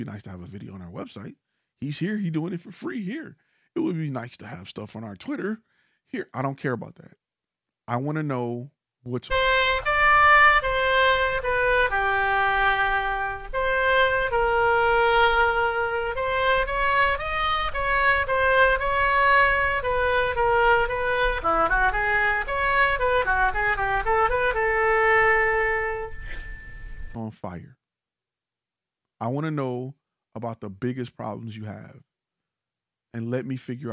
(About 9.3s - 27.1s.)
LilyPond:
\new Staff \with { instrumentName = "oboe" } { \time 4/4 \tempo 4 = 114 c''4 d''4. c''4. | b'4 g'2. | c''4. ais'2~ ais'8~ | ais'4 c''4 cis''4 dis''4 |
cis''4 c''4 cis''2 | b'4 ais'4 b'4 e'8 fis'8 | gis'4 cis''4 b'8 fis'8 gis'8 g'8 | a'8 b'8 a'2. | }